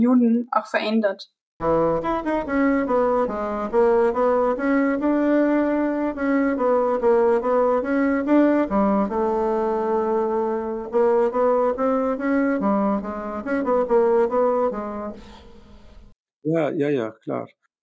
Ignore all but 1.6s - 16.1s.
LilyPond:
\new Staff \with { instrumentName = "bassoon" } { \time 4/4 \tempo 4 = 142 e4 e'8 dis'8 cis'4 b4 | gis4 ais4 b4 cis'4 | d'2~ d'8. cis'4 b16~ | b8. ais4 b4 cis'4 d'16~ |
d'8. g4 a2~ a16~ | a2 ais4 b4 | c'4 cis'4 g4 gis4 | cis'8 b8 ais4 b4 gis4 | }